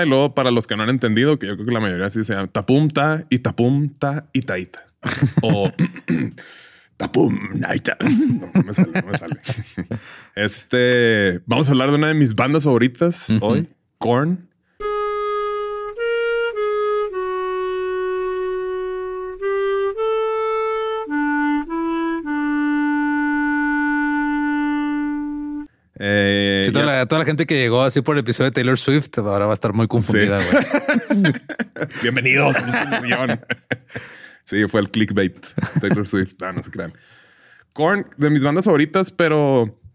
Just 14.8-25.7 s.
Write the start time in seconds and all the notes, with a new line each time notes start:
14.80 G#4
15.96 A#4
16.53 G#4
17.09 F#4
19.39 G4
19.94 A4
21.06 D4
21.66 E4
22.22 D4